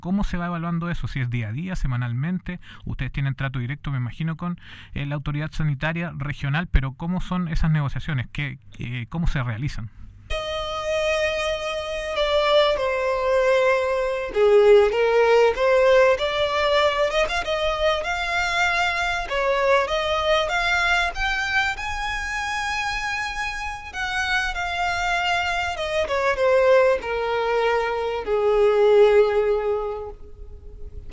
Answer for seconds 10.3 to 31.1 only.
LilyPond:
\new Staff \with { instrumentName = "violin" } { \time 4/4 \tempo 4 = 97 dis''2. d''4 | c''2~ c''8 gis'4 ais'8~ | ais'8 c''4 d''4. dis''16 f''16 dis''8~ | dis''8 f''2 cis''4 dis''8~ |
dis''8 f''4 g''4 gis''4.~ | gis''2 fis''4 f''4~ | f''4 dis''8 cis''8 c''4 ais'4~ | ais'4 gis'2. | }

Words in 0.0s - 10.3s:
¿Cómo se va evaluando eso? Si es día a día, semanalmente, ustedes tienen trato directo, me imagino, con la autoridad sanitaria regional, pero ¿cómo son esas negociaciones? ¿Qué, ¿Cómo se realizan?